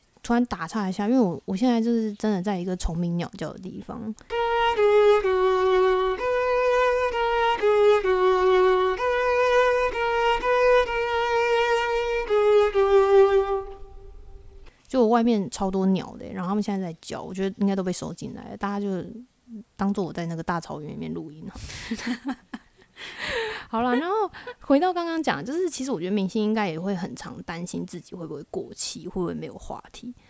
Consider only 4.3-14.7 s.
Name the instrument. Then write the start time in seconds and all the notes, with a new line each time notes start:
violin
4.30 A#4
4.76 G#4
5.23 F#4
6.19 B4
7.11 A#4
7.60 G#4
8.03 F#4
8.97 B4
9.93 A#4
10.41 B4
10.85 A#4
12.28 G#4
12.73 G4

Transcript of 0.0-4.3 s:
突然打岔一下，因为我我现在就是真的在一个虫鸣鸟叫的地方，